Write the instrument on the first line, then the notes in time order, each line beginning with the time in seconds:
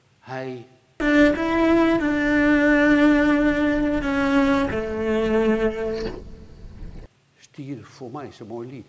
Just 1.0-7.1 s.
cello
1.00 D4
1.36 E4
1.99 D4
4.02 C#4
4.70 A3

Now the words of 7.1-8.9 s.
stierf voor mij, dat is een mooi lied.